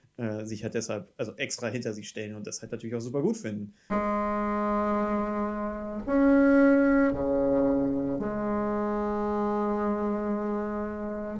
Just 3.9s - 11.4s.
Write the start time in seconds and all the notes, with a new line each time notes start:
3.90 G#3
6.06 C#4
7.12 C#3
8.19 G#3